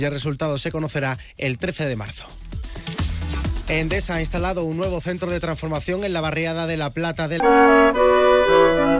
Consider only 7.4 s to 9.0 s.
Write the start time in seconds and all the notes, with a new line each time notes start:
7.40 A#3 C#4 C#5 F#5
7.67 E5
7.91 B3 F#4 B4 D5
8.43 E3 G4 C#5
8.75 C#4 D5
8.85 E5